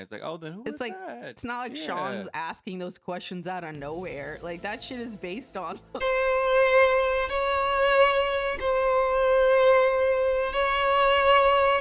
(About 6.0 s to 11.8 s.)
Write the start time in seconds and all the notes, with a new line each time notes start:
6.00 C5
7.29 C#5
8.60 C5
10.52 C#5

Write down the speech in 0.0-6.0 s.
It's like, oh then who It's like- that? it's not like Yeah. Shaun's asking those questions out of nowhere. Like that shit is based on,